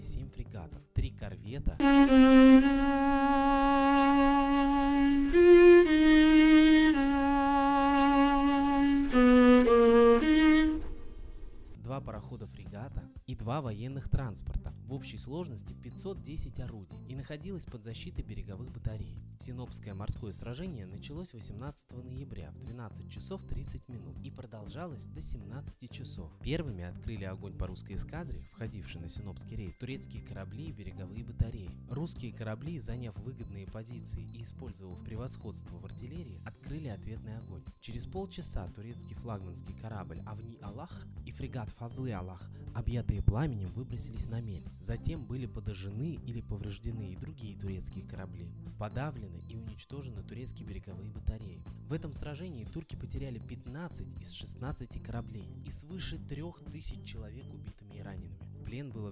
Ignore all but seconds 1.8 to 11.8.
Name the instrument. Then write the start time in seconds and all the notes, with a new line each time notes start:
viola
1.80 C#4
2.07 C4
2.61 C#4
5.33 F4
5.85 D#4
6.93 C#4
9.12 B3
9.65 A#3
10.21 D#4